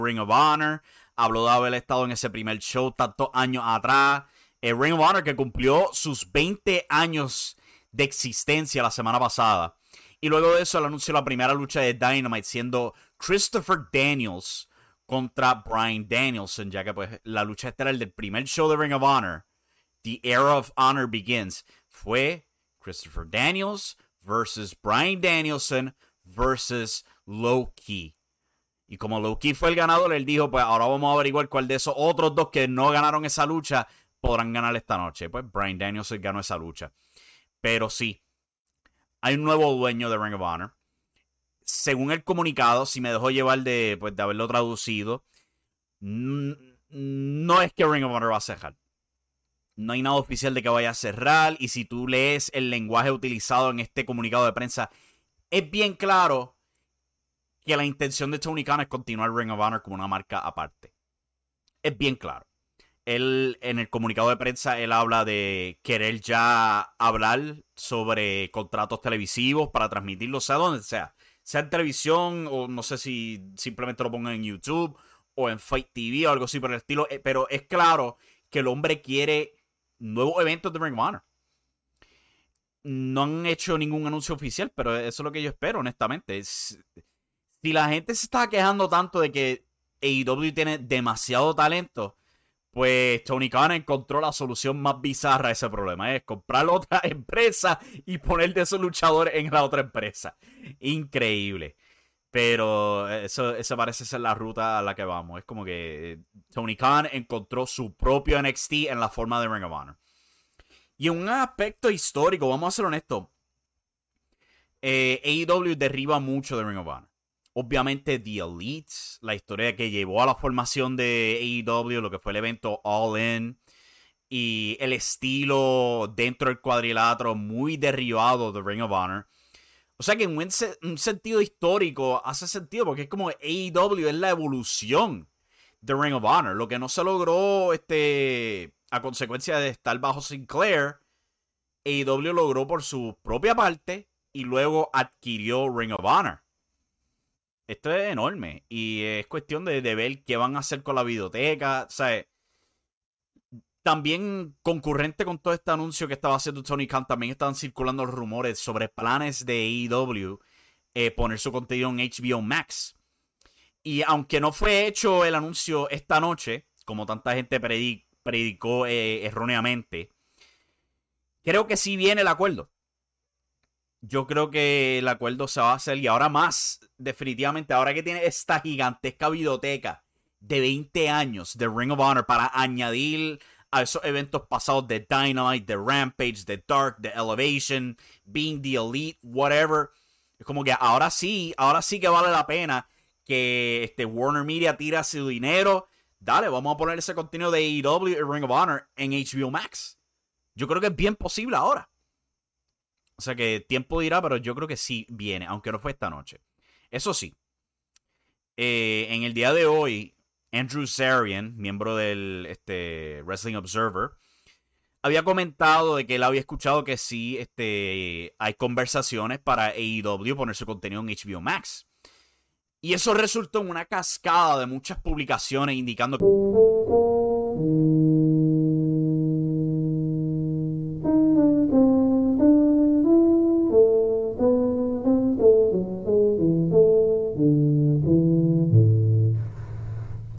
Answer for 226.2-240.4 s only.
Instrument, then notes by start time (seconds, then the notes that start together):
tuba
226.20 G3
226.53 A3
226.89 A#3
227.56 D#3
231.04 D#4
231.35 D4
231.71 C4
232.39 D4
233.03 E4
233.70 A3
234.38 B3
235.04 C4
235.39 A3
235.72 F#3
236.05 G#3
236.38 E3
236.71 A3
237.35 D3
238.05 E3
238.70 A2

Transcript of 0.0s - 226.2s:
Ring of Honor, habló de haber estado en ese primer show tantos años atrás. El Ring of Honor que cumplió sus 20 años de existencia la semana pasada. Y luego de eso, él anunció la primera lucha de Dynamite siendo Christopher Daniels contra Brian Danielson, ya que pues la lucha estelar del primer show de Ring of Honor, The Era of Honor Begins, fue Christopher Daniels versus Brian Danielson versus Loki. Y como Loki fue el ganador, él dijo, pues ahora vamos a averiguar cuál de esos otros dos que no ganaron esa lucha podrán ganar esta noche. Pues Brian Danielson ganó esa lucha. Pero sí, hay un nuevo dueño de Ring of Honor según el comunicado, si me dejó llevar de, pues, de haberlo traducido, no es que Ring of Honor va a cerrar. No hay nada oficial de que vaya a cerrar. Y si tú lees el lenguaje utilizado en este comunicado de prensa, es bien claro que la intención de Tony Khan es continuar Ring of Honor como una marca aparte. Es bien claro. Él, en el comunicado de prensa, él habla de querer ya hablar sobre contratos televisivos para transmitirlo, sea donde sea sea en televisión o no sé si simplemente lo pongan en YouTube o en Fight TV o algo así por el estilo. Eh, pero es claro que el hombre quiere nuevos eventos de Ring of Honor. No han hecho ningún anuncio oficial, pero eso es lo que yo espero, honestamente. si la gente se está quejando tanto de que AEW tiene demasiado talento, pues Tony Khan encontró la solución más bizarra a ese problema. Es comprar otra empresa y poner de esos luchadores en la otra empresa. Increíble. Pero eso, parece ser la ruta a la que vamos. Es como que Tony Khan encontró su propio NXT en la forma de Ring of Honor. Y en un aspecto histórico, vamos a ser honestos. eh, AEW derriba mucho de Ring of Honor. Obviamente The Elites, la historia que llevó a la formación de AEW, lo que fue el evento All In, y el estilo dentro del cuadrilátero muy derribado de Ring of Honor. O sea que en un, sentido histórico hace sentido porque es como AEW es la evolución de Ring of Honor. Lo que no se logró este, a consecuencia de estar bajo Sinclair, AEW logró por su propia parte y luego adquirió Ring of Honor. Esto es enorme y es cuestión de, ver qué van a hacer con la videoteca. O también concurrente con todo este anuncio que estaba haciendo Tony Khan, también estaban circulando rumores sobre planes de AEW eh, poner su contenido en HBO Max. Y aunque no fue hecho el anuncio esta noche, como tanta gente predicó eh, erróneamente, creo que sí viene el acuerdo yo creo que el acuerdo se va a hacer y ahora más, definitivamente, ahora que tiene esta gigantesca biblioteca de 20 años de Ring of Honor para añadir a esos eventos pasados de Dynamite, de Rampage, de Dark, de Elevation, Being the Elite, whatever. Es como que ahora sí, ahora sí que vale la pena que este Warner Media tira su dinero. Dale, vamos a poner ese contenido de AEW y Ring of Honor en HBO Max. Yo creo que es bien posible ahora. O sea que tiempo dirá, pero yo creo que sí viene, aunque no fue esta noche. Eso sí, eh, en el día de hoy, Andrew Zarian, miembro del este, Wrestling Observer, había comentado de que él había escuchado que sí este, hay conversaciones para AEW poner su contenido en HBO Max. Y eso resultó en una cascada de muchas publicaciones indicando